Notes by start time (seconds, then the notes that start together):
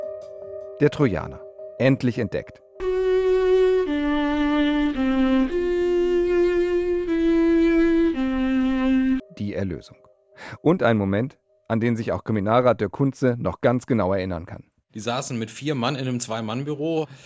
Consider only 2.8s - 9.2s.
2.80 F#4
3.86 D4
4.94 C4
5.49 F4
7.07 E4
8.14 C4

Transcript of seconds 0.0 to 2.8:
Der Trojaner. Endlich entdeckt.